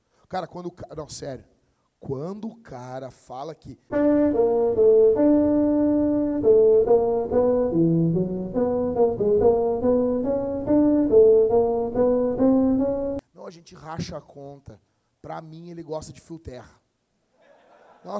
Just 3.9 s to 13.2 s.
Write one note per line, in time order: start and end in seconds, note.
3.92 4.33 D4
4.33 4.75 A#3
4.75 5.15 A3
5.15 6.42 D4
6.43 6.85 A3
6.86 7.28 A#3
7.31 7.71 B3
7.71 8.13 E3
8.13 8.54 F#3
8.54 8.95 B3
8.95 9.16 A#3
9.18 9.39 G#3
9.40 9.81 A#3
9.81 10.23 B3
10.23 10.65 C#4
10.66 11.08 D4
11.10 11.49 A3
11.49 11.92 A#3
11.94 12.37 B3
12.38 12.78 C4
12.78 13.19 C#4